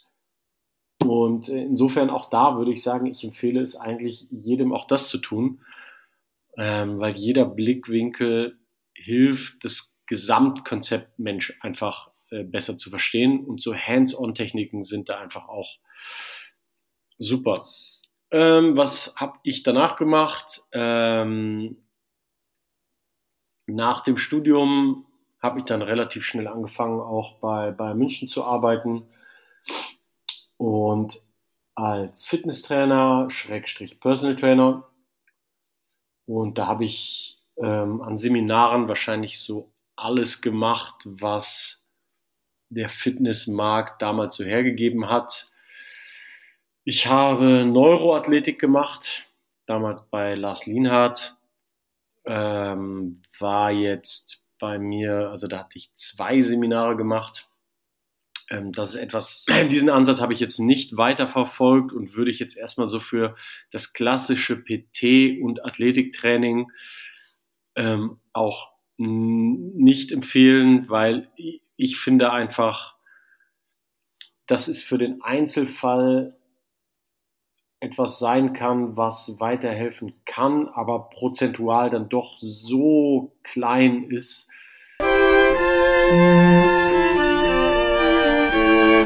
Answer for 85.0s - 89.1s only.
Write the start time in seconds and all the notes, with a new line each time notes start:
85.00 E4 G4 C5 G5
85.54 F4 A5
86.10 F3
86.64 F4
86.92 E4
87.15 D4 D5
87.47 C4
87.72 A#3
87.96 E4 G5
88.24 D4
88.51 A3 E4 C#5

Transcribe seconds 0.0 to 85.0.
Und insofern auch da würde ich sagen, ich empfehle es eigentlich jedem auch das zu tun, ähm, weil jeder Blickwinkel hilft, das Gesamtkonzept Mensch einfach äh, besser zu verstehen. Und so Hands-on-Techniken sind da einfach auch super. Ähm, was habe ich danach gemacht? Ähm, nach dem Studium habe ich dann relativ schnell angefangen, auch bei, bei München zu arbeiten. Und als Fitnesstrainer, Schrägstrich Personal Trainer. Und da habe ich ähm, an Seminaren wahrscheinlich so alles gemacht, was der Fitnessmarkt damals so hergegeben hat. Ich habe Neuroathletik gemacht, damals bei Lars Lienhardt. Ähm, war jetzt bei mir, also da hatte ich zwei Seminare gemacht. Ähm, das ist etwas, diesen Ansatz habe ich jetzt nicht weiter verfolgt und würde ich jetzt erstmal so für das klassische PT und Athletiktraining ähm, auch nicht empfehlen, weil ich finde einfach, dass es für den Einzelfall etwas sein kann, was weiterhelfen kann, aber prozentual dann doch so klein ist,